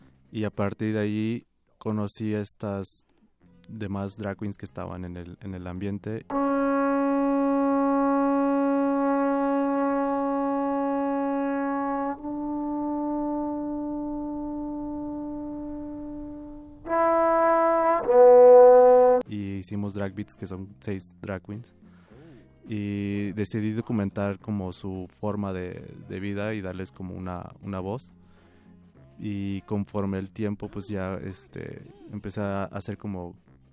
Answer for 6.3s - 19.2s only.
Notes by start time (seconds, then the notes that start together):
6.30 C#4
12.17 D4
16.85 E4
18.04 B3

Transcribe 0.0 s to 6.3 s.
Y a partir de ahí conocí a estas demás drag queens que estaban en el, en el ambiente.